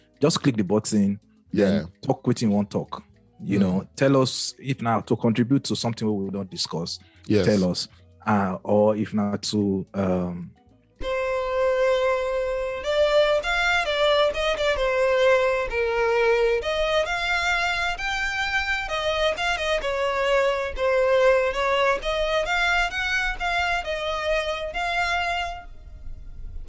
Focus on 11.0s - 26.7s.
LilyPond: \new Staff \with { instrumentName = "violin" } { \time 4/4 \tempo 4 = 131 c''1 | d''4~ d''16 f''4 d''4 dis''8 d''16~ | d''16 c''2 ais'4.~ ais'16~ | ais'16 dis''4 f''2 g''8.~ |
g''4~ g''16 dis''4 f''8 dis''8 cis''8.~ | cis''4~ cis''16 c''4.~ c''16 cis''4 | dis''4 f''4 fis''4 f''4 | dis''2 f''2 | }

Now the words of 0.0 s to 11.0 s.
just click the button. Yeah. talk with him, won't talk. You Mm. know, tell us if now to contribute to something we don't discuss. Yes. Tell us, uh, or if not to um,